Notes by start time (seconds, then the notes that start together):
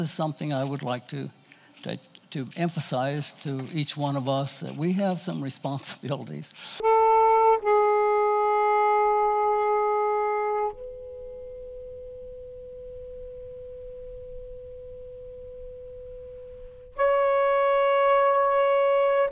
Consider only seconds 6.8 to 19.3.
6.80 A4
7.62 G#4
10.71 B4
16.95 C#5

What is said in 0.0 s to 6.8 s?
is something I would like to, to, emphasize to each one of us that we have some responsibilities.